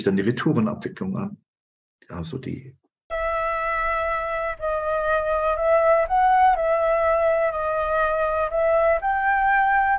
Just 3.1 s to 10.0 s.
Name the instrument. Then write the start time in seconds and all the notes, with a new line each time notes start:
flute
3.10 E5
4.59 D#5
5.56 E5
6.07 F#5
6.56 E5
7.52 D#5
8.50 E5
9.01 G5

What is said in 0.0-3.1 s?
dann die Retourenabwicklung an, also die